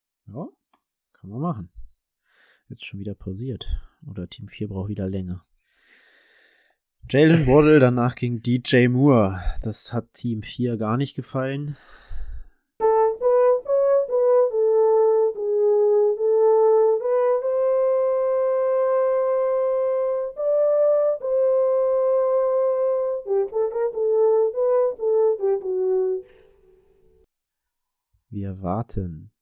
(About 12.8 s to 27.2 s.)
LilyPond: \new Staff \with { instrumentName = "horn" } { \time 4/4 \tempo 4 = 143 a'4 b'4 cis''4 b'4 | a'2 gis'2 | a'2 b'4 c''4~ | c''1~ |
c''2 d''2 | c''1~ | c''4 g'8 a'8 ais'8 a'4. | b'4 a'4 g'8 fis'4. | }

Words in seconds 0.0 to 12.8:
Ja, kann man machen. Jetzt schon wieder pausiert. Oder Team 4 braucht wieder länger. Jalen Waddle, danach ging DJ Moore. Das hat Team 4 gar nicht gefallen.